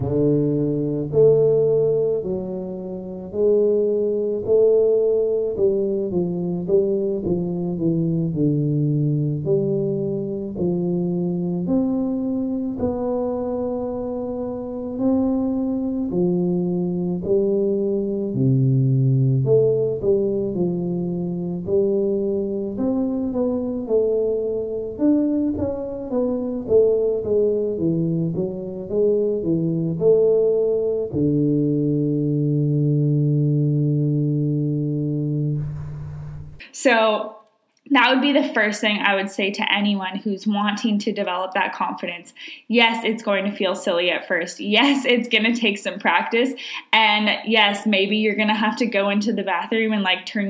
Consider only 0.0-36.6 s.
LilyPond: \new Staff \with { instrumentName = "tuba" } { \time 4/4 \tempo 4 = 54 d4 a4 fis4 gis4 | a4 g8 f8 g8 f8 e8 d8~ | d8 g4 f4 c'4 b8~ | b4. c'4 f4 g8~ |
g8 c4 a8 g8 f4 g8~ | g8 c'8 b8 a4 d'8 cis'8 b8 | a8 gis8 e8 fis8 gis8 e8 a4 | d1 | }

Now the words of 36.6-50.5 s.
So that would be the first thing I would say to anyone who's wanting to develop that confidence. Yes, it's going to feel silly at first. Yes, it's going to take some practice. And yes, maybe you're going to have to go into the bathroom and like turn